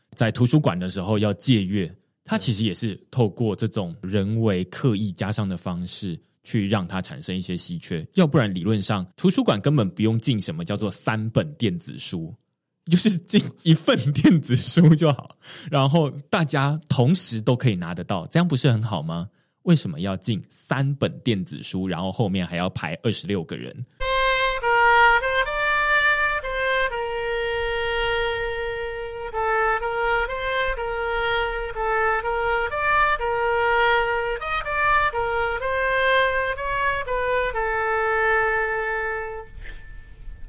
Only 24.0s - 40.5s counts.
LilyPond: \new Staff \with { instrumentName = "oboe" } { \time 4/4 \tempo 4 = 124 c''4~ c''16 ais'4~ ais'16 c''8 d''4~ | d''4 c''4 ais'2~ | ais'2. a'4 | ais'4 c''4 ais'2 |
a'4 ais'4 d''4 ais'4~ | ais'4. dis''8 d''4 ais'4 | c''2 cis''4 b'4 | a'1 | }